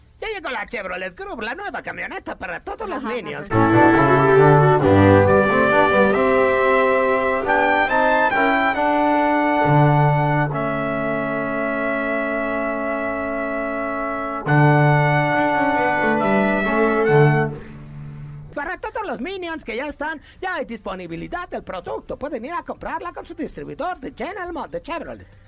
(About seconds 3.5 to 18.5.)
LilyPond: <<
  \new Staff \with { instrumentName = "trumpet" } { \time 4/4 \tempo 4 = 137 a'2. g'4 | d''2 e''2~ | e''4 g''4 a''4 g''4 | fis''1 |
e''1~ | e''1~ | e''4 fis''2.~ | fis''4 e''2 fis''4 | }
  \new Staff \with { instrumentName = "viola" } { \time 4/4 e'4~ e'16 fis'16 g'4 fis'8 d'4 | g'1~ | g'2 c''4 ais'8 a'8~ | a'1~ |
a'1~ | a'1~ | a'1 | b'2 a'2 | }
  \new Staff \with { instrumentName = "trombone" } { \time 4/4 cis'8 d'8 e'4 d'4 b4~ | b8 c'8 d'8 b8 c'2~ | c'4 d'4 dis'4 e'4 | d'1 |
cis'1~ | cis'1~ | cis'4 d'2.~ | d'2 cis'4 a4 | }
  \new Staff \with { instrumentName = "double bass" } { \time 4/4 a,8 b,8 cis4 d4 g,4 | g8 a8 b8 g8 c'2~ | c'4 b4 c'4 cis'4 | d'2 d2 |
a1~ | a1~ | a4 d2 d'8 cis'8 | b8 a8 g4 a4 d4 | }
>>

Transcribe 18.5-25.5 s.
Para todos los Minions que ya están, ya hay disponibilidad del producto. Pueden ir a comprarla con su distribuidor de General Motors, de Chevrolet.